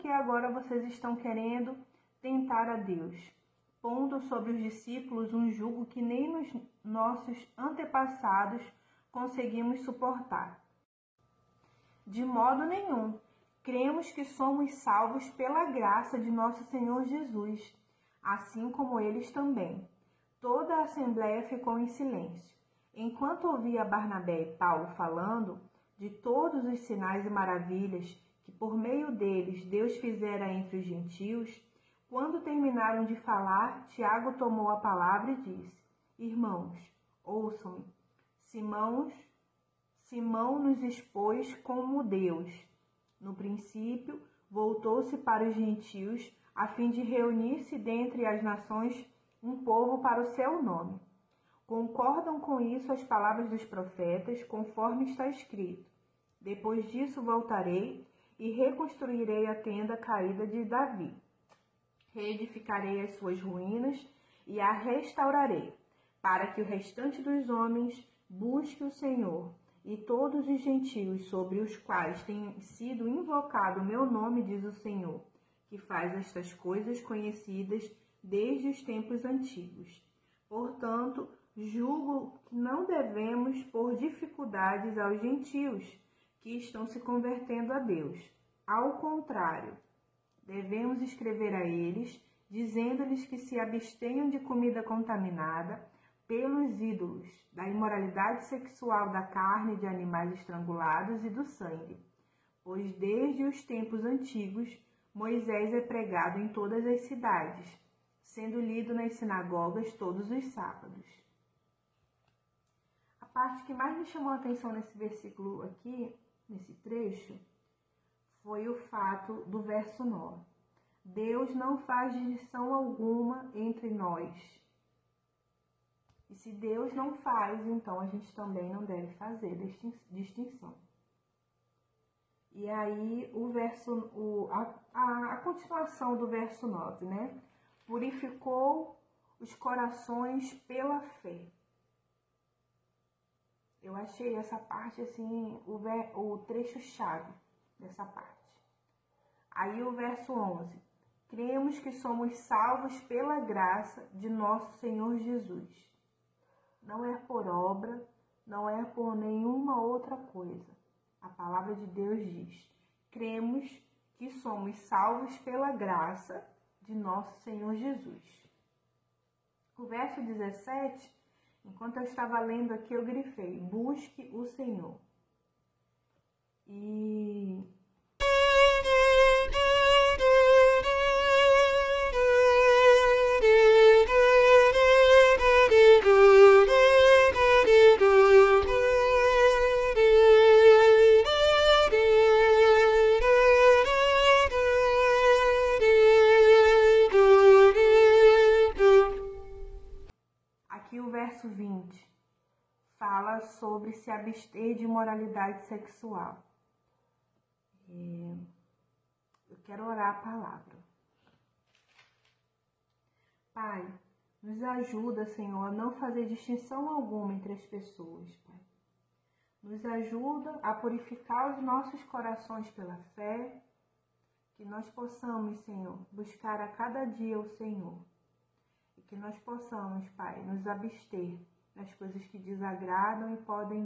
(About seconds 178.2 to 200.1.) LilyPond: \new Staff \with { instrumentName = "violin" } { \time 4/4 \tempo 4 = 92 cis''4 c''4 cis''4 c''4 | cis''2 b'2 | a'4 b'4 c''4 b'8 a'8 | g'4 c''4 b'8 a'8 g'4 |
b'2 a'2 | d''4 a'2 b'4 | cis''4 b'2 a'4~ | a'4 g'4 a'4. g'8 | }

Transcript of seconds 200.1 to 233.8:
aqui o verso 20 fala sobre se abster de moralidade sexual. É, eu quero orar a palavra. Pai, nos ajuda, Senhor, a não fazer distinção alguma entre as pessoas, Pai. Nos ajuda a purificar os nossos corações pela fé, que nós possamos, Senhor, buscar a cada dia o Senhor. E que nós possamos, Pai, nos abster das coisas que desagradam e podem